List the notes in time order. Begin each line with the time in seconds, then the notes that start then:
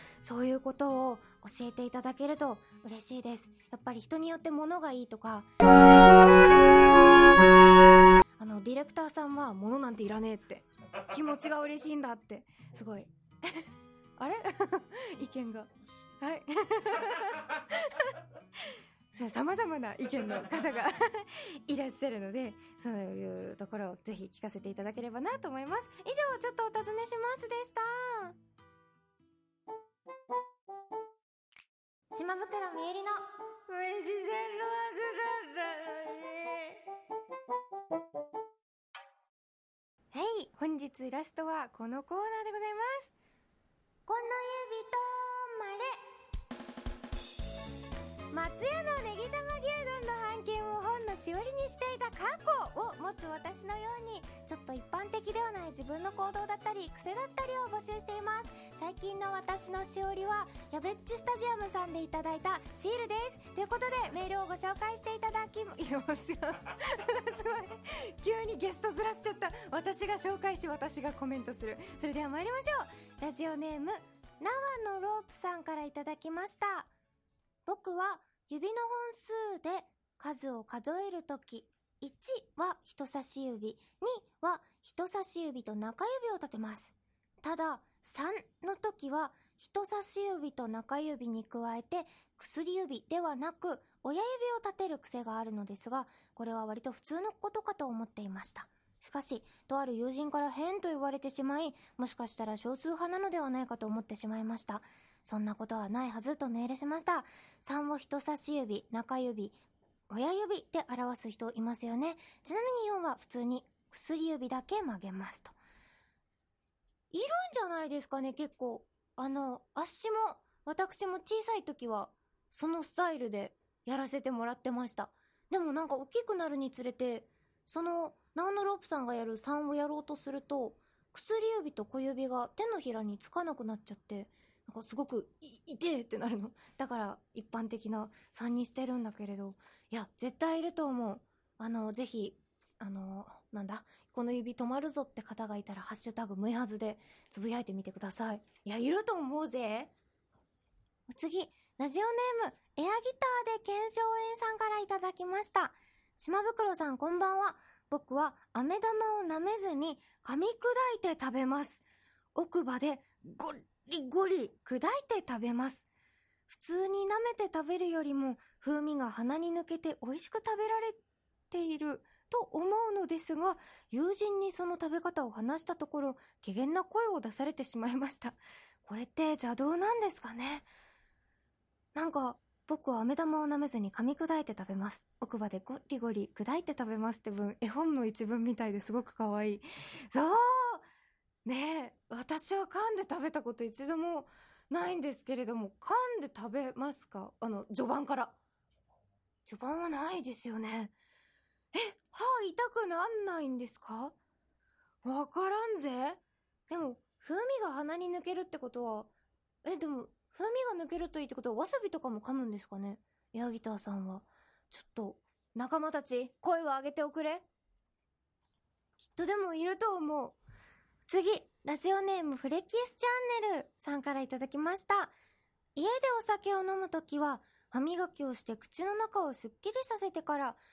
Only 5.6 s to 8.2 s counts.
5.60 F#3 C#4 A#4 F#5
6.05 F#4
6.25 B4 G#5
6.47 C#3 C#5
6.91 F4
7.36 F#3 F#4 A#5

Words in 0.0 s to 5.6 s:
そういうことを教えていただけると嬉しいです。やっぱり人によって物がいいとか、